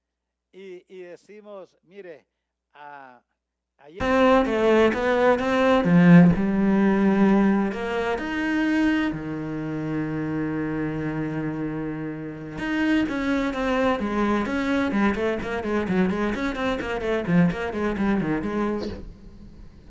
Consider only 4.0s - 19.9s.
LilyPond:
\new Staff \with { instrumentName = "cello" } { \time 4/4 \tempo 4 = 129 c'4 a4 b4 c'4 | f4 g2. | ais4 dis'2 dis4~ | dis1~ |
dis2~ dis8 dis'4 cis'8~ | cis'8 c'4 gis4 cis'4 g8 | a8 ais8 gis8 fis8 gis8 cis'8 c'8 ais8 | a8 f8 ais8 gis8 g8 dis8 gis4 | }